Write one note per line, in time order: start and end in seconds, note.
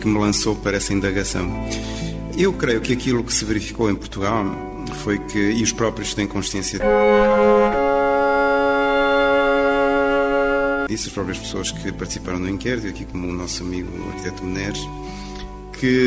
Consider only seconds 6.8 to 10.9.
6.80 7.72 G#3
6.80 10.87 G#4
6.80 7.71 C5
6.80 7.27 F#5
7.29 10.87 F5
7.71 10.87 C#4
7.71 10.87 C#5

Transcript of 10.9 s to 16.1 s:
disso, as próprias pessoas que participaram do inquérito, aqui como o nosso amigo o arquiteto Meneres, que